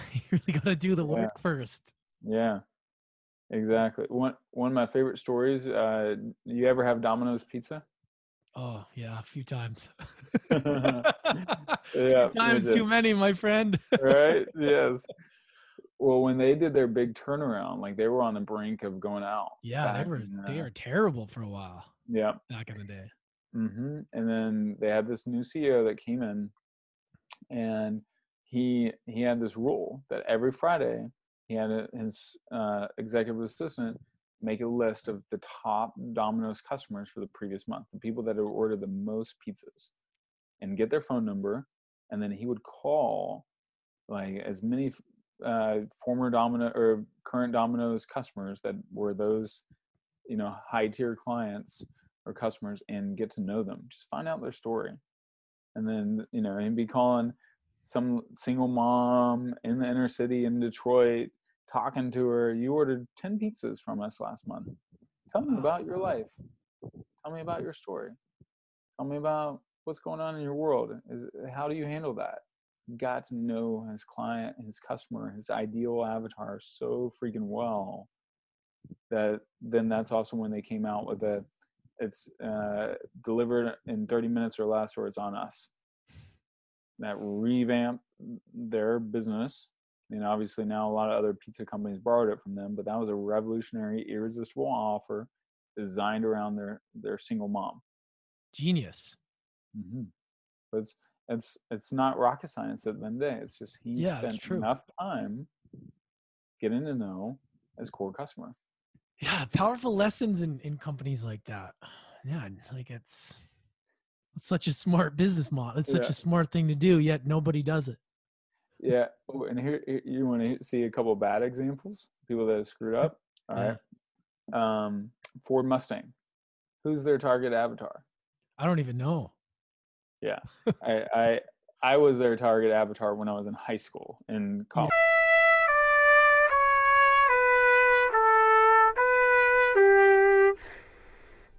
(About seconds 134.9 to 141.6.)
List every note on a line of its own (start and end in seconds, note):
134.90 135.67 E5
135.67 136.48 D5
136.50 137.28 C#5
137.28 138.10 B4
138.12 138.94 A4
138.97 139.75 B4
139.75 140.56 G4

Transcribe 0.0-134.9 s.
you really got to do the work yeah. first yeah Exactly. One one of my favorite stories. Uh, you ever have Domino's pizza? Oh yeah, a few times. yeah, times too many, my friend. right? Yes. Well, when they did their big turnaround, like they were on the brink of going out. Yeah, they were in, uh, they were terrible for a while. Yeah, back in the day. Mm-hmm. And then they had this new CEO that came in, and he he had this rule that every Friday he had a, his uh, executive assistant make a list of the top Domino's customers for the previous month, the people that had ordered the most pizzas, and get their phone number, and then he would call like as many uh, former Domino or current Domino's customers that were those you know high tier clients or customers and get to know them. Just find out their story, and then you know and be calling some single mom in the inner city in Detroit talking to her. You ordered 10 pizzas from us last month. Tell me about your life. Tell me about your story. Tell me about what's going on in your world. Is, how do you handle that? Got to know his client, his customer, his ideal avatar so freaking well that then that's also when they came out with a it's uh, delivered in 30 minutes or less or it's on us that revamp their business and obviously now a lot of other pizza companies borrowed it from them, but that was a revolutionary, irresistible offer designed around their their single mom. Genius. Mm-hmm. But it's it's it's not rocket science at the end of the day. It's just he Yeah, spent enough time getting to know his core customer. Yeah, powerful lessons in, in companies like that. Yeah, like it's it's such a smart business model. It's such Yeah. a smart thing to do, yet nobody does it. Yeah, oh, and here you want to see a couple of bad examples, people that have screwed up. All right, um, Ford Mustang. Who's their target avatar? I don't even know. Yeah, I, I I was their target avatar when I was in high school and college.